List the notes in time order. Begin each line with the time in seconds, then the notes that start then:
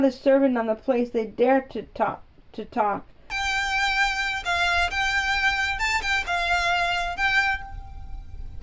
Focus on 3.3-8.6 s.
3.30 G5
4.45 F5
4.90 G5
5.79 A5
6.01 G5
6.26 F5
7.16 G5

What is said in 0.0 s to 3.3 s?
a servant on the place they dare to talk to talk.